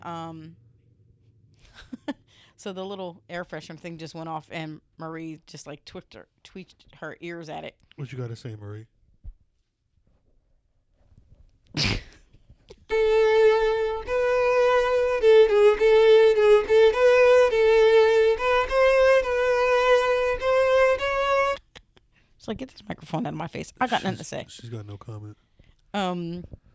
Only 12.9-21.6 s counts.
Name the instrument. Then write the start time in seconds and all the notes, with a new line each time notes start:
violin
12.90 A4
14.07 B4
15.21 A4
15.48 G#4
15.79 A4
16.35 G#4
16.68 A4
16.93 B4
17.50 A4
18.38 B4
18.68 C5
19.22 B4
20.40 C5
20.98 C#5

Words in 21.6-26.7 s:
like, "Get this microphone out of my face." I got nothing to say. She's got no comment. Um,